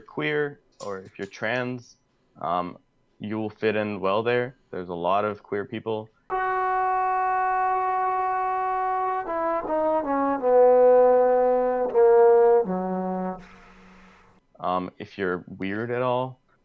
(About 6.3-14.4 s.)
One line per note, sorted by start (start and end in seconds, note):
6.30 9.26 F#4
9.26 9.63 E4
9.67 10.03 D#4
10.03 10.39 C#4
10.39 11.89 B3
11.90 12.64 A#3
12.64 13.39 F#3